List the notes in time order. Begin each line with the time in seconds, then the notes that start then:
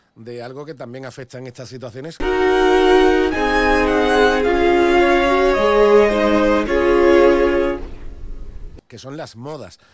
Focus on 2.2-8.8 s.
2.20 D#4 F#4 A#4 F#5
3.31 C4 D#4 G#4 G#5
3.86 F#5
4.43 C#4 F4 F5
4.99 C#5
5.27 F#4
5.53 G#3 G#4 D#5
6.08 D#4 C5
6.66 C#4 F4 G#4 C#5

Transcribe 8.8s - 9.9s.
que son las modas.